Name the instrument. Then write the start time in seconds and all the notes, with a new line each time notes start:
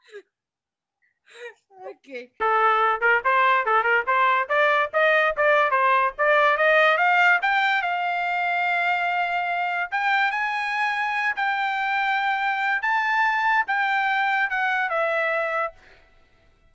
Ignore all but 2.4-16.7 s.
trumpet
2.40 A4
3.00 A#4
3.24 C5
3.65 A4
3.83 A#4
4.06 C5
4.49 D5
4.93 D#5
5.36 D5
5.70 C5
6.17 D5
6.57 D#5
6.97 F5
7.42 G5
7.82 F5
9.91 G5
10.31 G#5
11.36 G5
12.82 A5
13.67 G5
14.50 F#5
14.89 E5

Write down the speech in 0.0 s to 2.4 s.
ok.